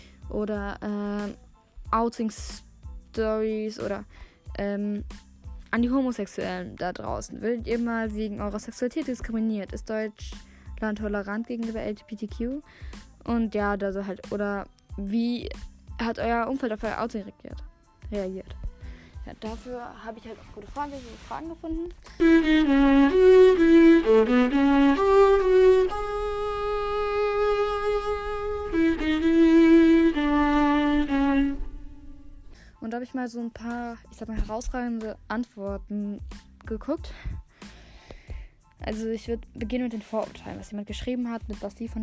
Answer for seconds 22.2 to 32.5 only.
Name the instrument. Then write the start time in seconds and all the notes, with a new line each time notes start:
viola
22.20 E4
22.42 D#4
22.65 C#4
23.10 F#4
23.57 E4
24.04 A3
24.26 B3
24.51 C#4
24.96 G4
25.40 F#4
25.90 G#4
28.73 E4
29.00 D#4
29.20 E4
30.14 D4
31.07 C#4